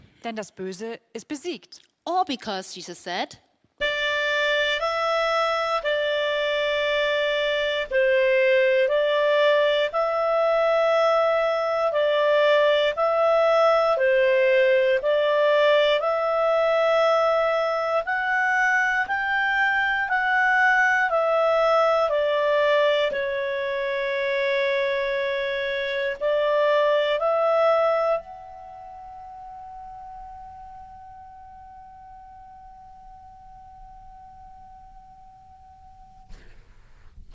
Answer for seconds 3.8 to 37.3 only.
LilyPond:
\new Staff \with { instrumentName = "clarinet" } { \time 4/4 \tempo 4 = 59 d''4 e''4 d''2 | c''4 d''4 e''2 | d''4 e''4 c''4 d''4 | e''2 fis''4 g''4 |
fis''4 e''4 d''4 cis''4~ | cis''2 d''4 e''4 | fis''1~ | fis''1 | }